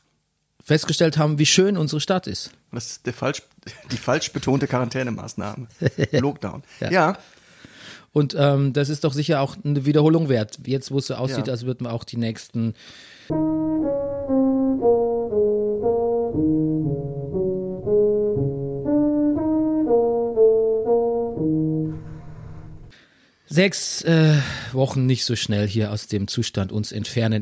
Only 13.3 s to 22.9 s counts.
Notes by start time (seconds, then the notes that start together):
13.30 D#4
13.82 C#4
14.27 C4
14.81 A#3
15.30 G#3
15.82 A#3
16.33 D#3
16.83 C#3
17.32 F#3
17.85 G#3
18.36 C#3
18.85 D4
19.35 D#4
19.86 A#3
20.34 A3
20.85 A#3
21.36 D#3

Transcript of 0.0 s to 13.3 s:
festgestellt haben, wie schön unsere Stadt ist. Das ist falsch, die falsch betonte Quarantänemaßnahme. Lockdown. ja. ja. Und ähm, das ist doch sicher auch eine Wiederholung wert. Jetzt, wo es so aussieht, ja. als würden wir auch die nächsten